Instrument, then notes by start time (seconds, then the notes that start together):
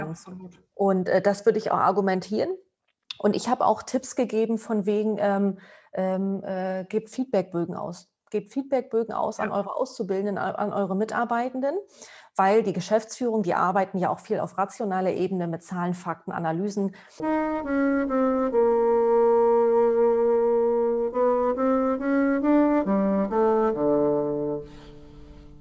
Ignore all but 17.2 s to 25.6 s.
bassoon
17.20 D#4
17.63 C#4
18.08 C4
18.51 A#3
21.11 B3
21.55 C4
21.98 C#4
22.41 D4
22.85 G3
23.29 A3
23.73 D3